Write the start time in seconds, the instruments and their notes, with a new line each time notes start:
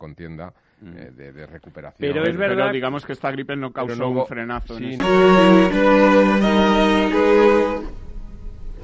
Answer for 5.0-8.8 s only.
5.00 cello F#3, viola F#4, violin A#4 C#5
5.37 viola E4
5.69 cello G3, viola D4, violin B4
6.40 viola D#4, violin A#4 D#5
7.09 cello G#3, violin G#4 B4